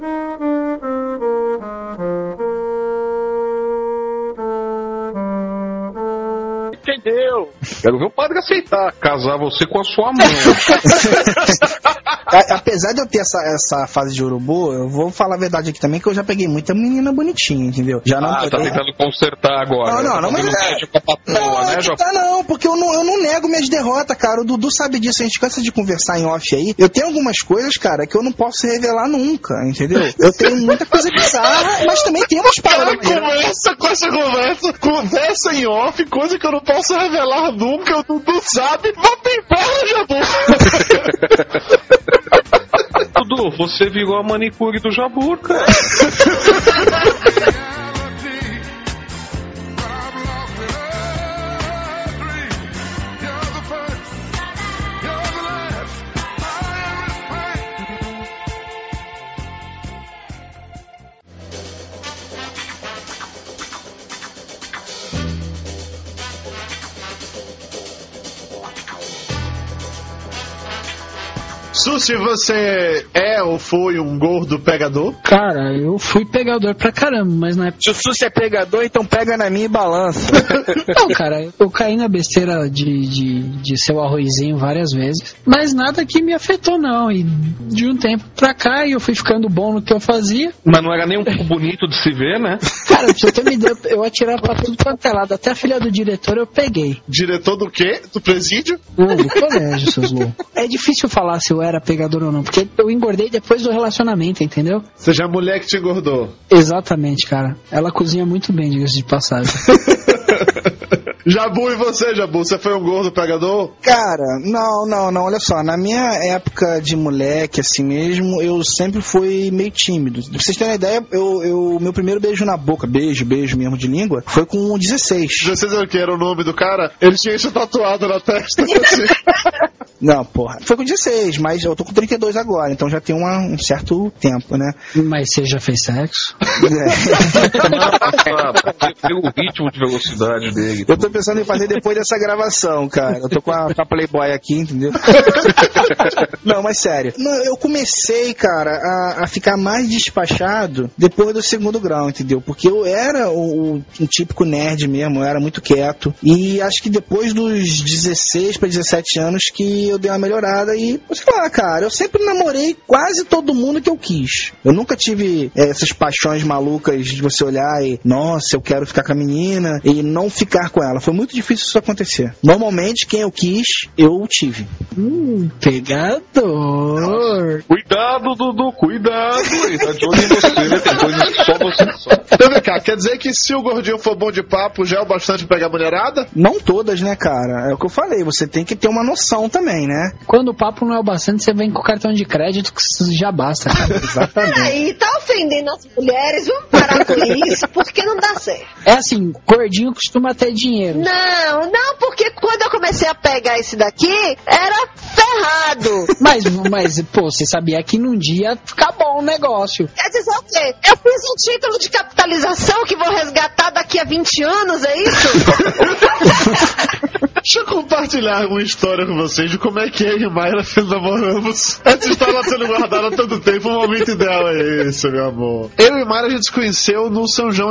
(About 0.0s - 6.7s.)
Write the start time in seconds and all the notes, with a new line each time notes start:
0.00 D#4
0.38 D4
0.81 C4
1.19 A#3
1.59 G#3
1.97 F3
2.37 A#3
4.36 A3
5.12 G3
5.94 A3